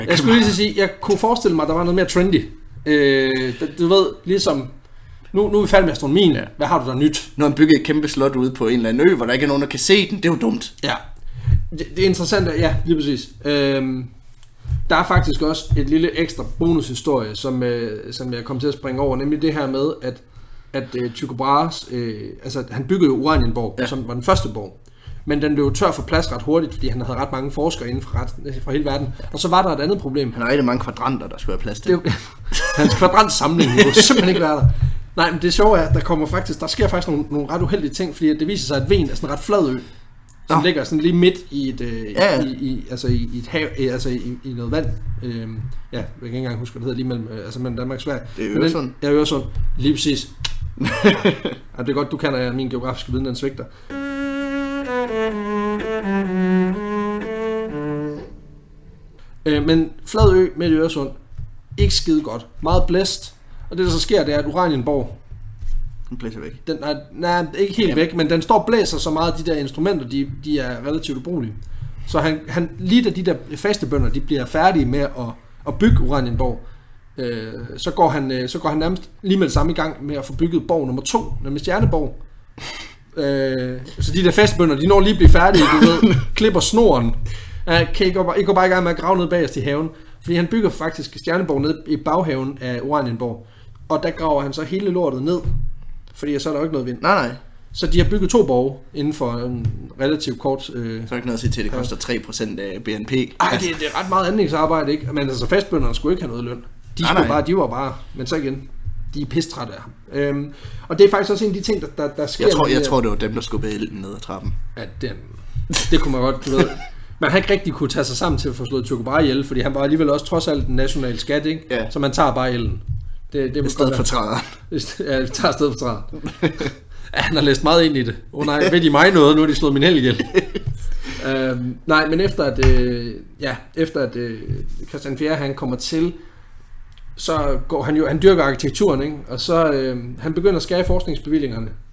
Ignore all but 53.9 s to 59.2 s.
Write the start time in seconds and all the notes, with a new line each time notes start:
53.90 C#4
54.85 B3
55.08 A3
55.31 G#3
55.82 A3
56.03 G3
56.25 F#3
56.73 G#3
57.23 A3
57.69 D3